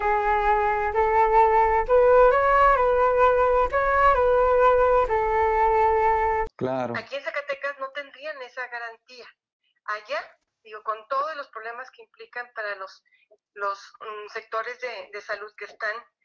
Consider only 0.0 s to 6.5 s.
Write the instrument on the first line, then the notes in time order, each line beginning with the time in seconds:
flute
0.00 G#4
0.93 A4
1.88 B4
2.31 C#5
2.76 B4
3.71 C#5
4.14 B4
5.08 A4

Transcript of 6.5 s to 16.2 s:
Claro. Aquí en Zacatecas no tendrían esa garantía. Allá, digo, con todos los problemas que implican para los, los mm, sectores de, de, salud que están